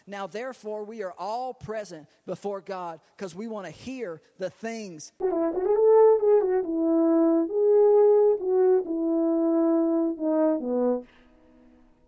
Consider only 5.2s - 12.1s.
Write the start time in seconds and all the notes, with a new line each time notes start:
5.20 F#4
5.31 E4
5.54 F#4
5.65 G#4
5.75 A4
6.19 G#4
6.41 F#4
6.63 E4
7.49 G#4
8.39 F#4
8.85 E4
10.17 D#4
10.59 B3